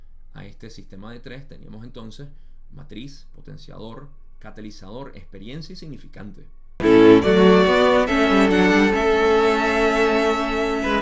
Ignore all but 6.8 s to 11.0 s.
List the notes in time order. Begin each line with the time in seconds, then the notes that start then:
6.80 A2 C#4 E4 A4
7.21 F#3 A3 F#4 D5
7.66 B3
8.07 A3 C#4 A4 E5
8.30 G3
8.49 F#3 D4 F#5
8.71 G3
8.91 A3 C#4 E5
10.82 G#3 B4